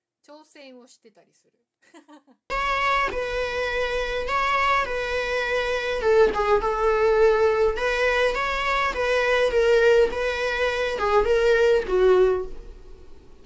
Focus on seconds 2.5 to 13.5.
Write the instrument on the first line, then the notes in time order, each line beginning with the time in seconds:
viola
2.50 C#5
3.11 B4
4.28 C#5
4.85 B4
6.01 A4
6.34 G#4
6.61 A4
7.76 B4
8.34 C#5
8.94 B4
9.51 A#4
10.11 B4
10.98 G#4
11.25 A#4
11.87 F#4